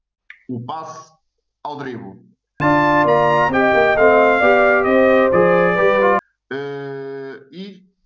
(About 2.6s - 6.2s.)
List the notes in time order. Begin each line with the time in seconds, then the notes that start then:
2.60 D4 F4 D5 A5
3.04 A#3 A#5
3.48 C4 G4 D#5 G5
3.74 A#3
3.95 A3 C4 F5
4.39 B3 G4 D5
4.83 C4 C5 D#5
5.32 F3 G#4 D5
5.74 G3 G4 B4
6.01 F4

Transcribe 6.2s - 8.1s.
Uh, e,